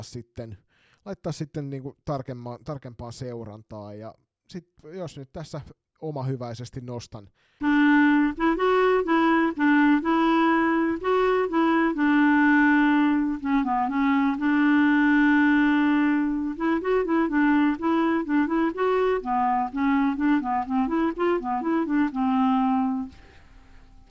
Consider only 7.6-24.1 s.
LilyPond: \new Staff \with { instrumentName = "clarinet" } { \time 4/4 \tempo 4 = 124 d'4. e'8 fis'4 e'4 | d'4 e'2 fis'4 | e'4 d'2. | cis'8 b8 cis'4 d'2~ |
d'2~ d'8 e'8 fis'8 e'8 | d'4 e'4 d'8 e'8 fis'4 | b4 cis'4 d'8 b8 c'8 e'8 | f'8 b8 e'8 d'8 c'2 | }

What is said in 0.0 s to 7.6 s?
sitten, laittaa sitten niin kuin tarkempaan seurantaa. Ja sit, jos nyt tässä oma hyväisesti nostan,